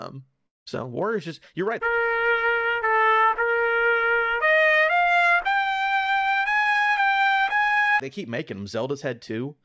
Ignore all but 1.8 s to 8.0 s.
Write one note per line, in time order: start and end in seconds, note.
1.81 2.82 A#4
2.82 3.34 A4
3.37 4.40 A#4
4.41 4.89 D#5
4.89 5.40 F5
5.44 6.46 G5
6.46 6.97 G#5
6.97 7.49 G5
7.49 8.00 G#5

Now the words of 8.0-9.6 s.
They keep making them. Zelda's had two.